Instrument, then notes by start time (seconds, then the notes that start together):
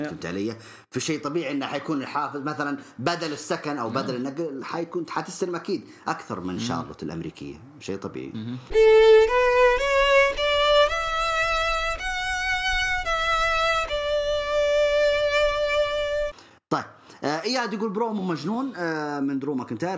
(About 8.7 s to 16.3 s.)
violin
8.73 A4
9.27 B4
9.78 C#5
10.37 D5
10.88 E5
11.99 F#5
13.05 E5
13.88 D5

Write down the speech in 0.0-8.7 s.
فهمت علي؟ في شيء طبيعي إنه حيكون الحافز مثلا بدل السكن أو بدل النقل حيكون حتستلم أكيد أكثر من شارلوت الأمريكية شيء طبيعي.